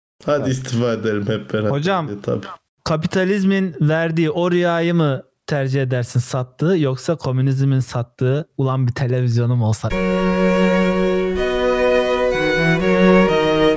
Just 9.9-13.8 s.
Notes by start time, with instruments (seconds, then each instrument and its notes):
9.90 cello F#3, viola F#4, violin A#4 C#5
11.36 cello B3, violin B4 D#5
12.30 cello D#3, violin F#5
12.57 cello E3
12.79 cello F#3, violin A#4 C#5
13.28 cello D#3, violin D#5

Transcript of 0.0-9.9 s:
Hadi istifa edelim hep beraber. Hocam. Tabii. Kapitalizmin verdiği o rüyayı mı tercih edersin sattığı yoksa komünizmin sattığı ulan bir televizyonum olsa